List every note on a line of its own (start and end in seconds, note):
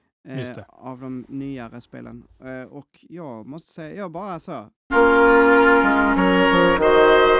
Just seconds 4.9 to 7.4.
4.90 5.82 A#3
4.90 6.79 C#4
4.90 6.16 F4
4.90 6.16 A#4
5.82 6.14 G#3
6.15 6.47 F#3
6.15 6.79 A#4
6.15 6.79 C#5
6.51 6.77 F3
6.77 7.39 D#3
6.77 7.39 F#4
6.77 7.39 C5
6.77 7.39 D#5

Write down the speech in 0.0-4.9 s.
Eh, av de nyare spelen. Eh, och jag måste säga, jag bara så,